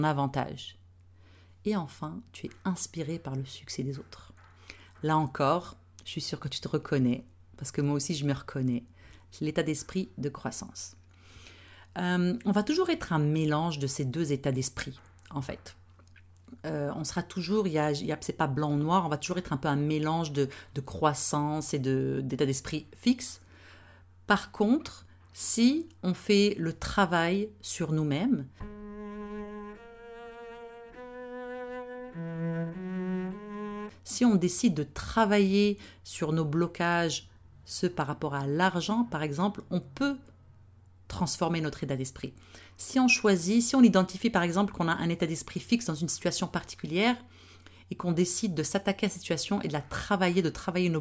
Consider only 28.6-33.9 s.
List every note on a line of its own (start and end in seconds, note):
28.60 29.76 G#3
29.76 30.93 A#3
30.95 32.12 B3
32.13 32.72 E3
32.74 33.31 F#3
33.31 33.89 G#3